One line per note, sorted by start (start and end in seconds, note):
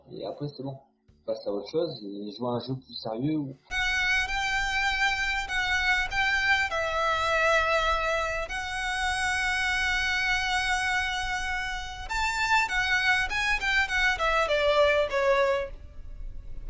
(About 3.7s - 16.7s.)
3.70 4.27 F#5
4.27 5.47 G5
5.48 6.08 F#5
6.11 6.69 G5
6.69 8.48 E5
8.48 12.08 F#5
12.09 12.68 A5
12.68 13.28 F#5
13.29 13.59 G#5
13.60 13.88 G5
13.88 14.18 F#5
14.18 14.48 E5
14.48 15.08 D5
15.09 15.69 C#5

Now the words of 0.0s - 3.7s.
Et après, c'est bon. Passe à autre chose et joue à un jeu plus sérieux ou,